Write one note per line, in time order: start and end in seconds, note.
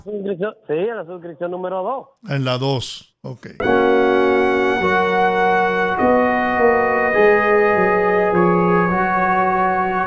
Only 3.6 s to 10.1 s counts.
3.60 4.79 A#3
3.60 4.81 C#4
3.60 4.78 F#4
3.60 5.97 F#5
4.79 5.97 F#3
4.79 7.13 F#4
4.79 5.97 A#4
5.97 6.56 B3
5.97 10.07 B4
5.97 8.33 D#5
6.56 7.15 A#3
7.13 7.75 G#3
7.13 8.89 G#4
7.75 8.32 F#3
8.32 8.90 F3
8.32 10.07 C#5
8.90 10.07 F#3
8.90 10.07 F#4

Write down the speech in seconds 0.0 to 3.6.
sí, la suscripción número dos. En la 2. Ok.